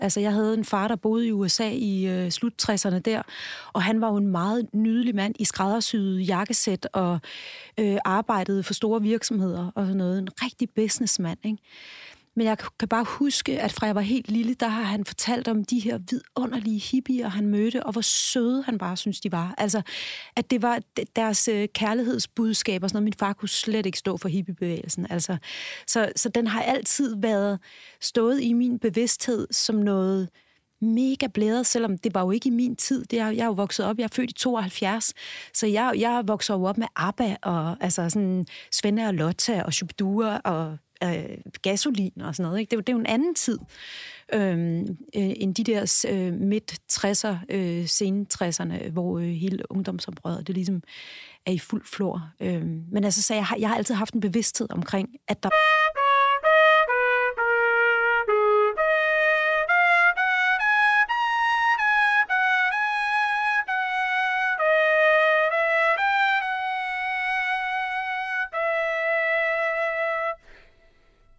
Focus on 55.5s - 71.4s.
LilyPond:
\new Staff \with { instrumentName = "trumpet" } { \time 4/4 \tempo 4 = 129 dis''4 cis''4 dis''4 b'4 | ais'2 gis'4 dis''4~ | dis''4 f''4 fis''4 gis''4 | ais''4. gis''4 fis''4 gis''8~ |
gis''4. fis''2 dis''8~ | dis''4. e''4 g''4 fis''8~ | fis''1 | e''1 | }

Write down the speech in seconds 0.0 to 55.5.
Altså, jeg havde en far, der boede i USA i øh, slut 60'erne der, og han var jo en meget nydelig mand i skræddersyede jakkesæt og øh, arbejdede for store virksomheder og sådan noget. En rigtig businessmand, ikke? Men jeg kan bare huske, at fra jeg var helt lille, der har han fortalt om de her vidunderlige hippier, han mødte, og hvor søde han bare synes, de var. Altså, at det var deres øh, kærlighedsbudskab og sådan noget. Min far kunne slet ikke stå for hippiebevægelsen. Altså, så, så den har altid været stået i min bevidsthed som noget mega blæret, selvom det var jo ikke i min tid. Det er, jeg er jo vokset op, jeg er født i 72, så jeg, jeg vokser jo op med ABBA og altså sådan Svende og Lotta og Shubidua og øh, gasolin og sådan noget. Ikke? Det, er jo- det er jo en anden tid øhm, øh, end de der øh, midt-60'er, øh, sen 60'erne, hvor øh, hele ungdomsoprøret det ligesom er i fuld flor. Øh, men altså, så jeg, har, jeg har altid haft en bevidsthed omkring, at der